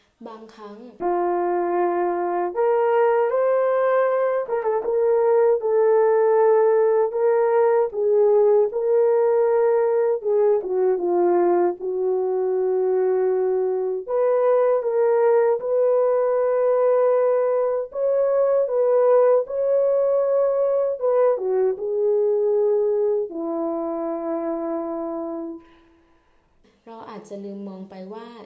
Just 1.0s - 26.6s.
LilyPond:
\new Staff \with { instrumentName = "horn" } { \time 4/4 \tempo 4 = 78 f'2 ais'4 c''4~ | c''8 ais'16 a'16 ais'4 a'2 | ais'4 gis'4 ais'2 | gis'8 fis'8 f'4 fis'2~ |
fis'4 b'4 ais'4 b'4~ | b'2 cis''4 b'4 | cis''2 b'8 fis'8 gis'4~ | gis'4 e'2. | }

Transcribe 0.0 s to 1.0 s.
บางครั้ง